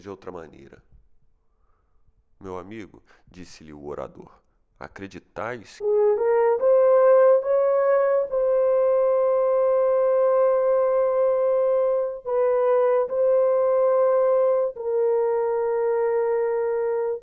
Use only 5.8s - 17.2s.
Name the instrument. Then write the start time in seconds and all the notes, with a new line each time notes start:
horn
5.80 G#4
6.17 A#4
6.59 C5
7.42 C#5
8.30 C5
12.25 B4
13.08 C5
14.75 A#4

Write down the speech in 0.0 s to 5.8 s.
de outra maneira. Meu amigo, disse-lhe o orador, acreditais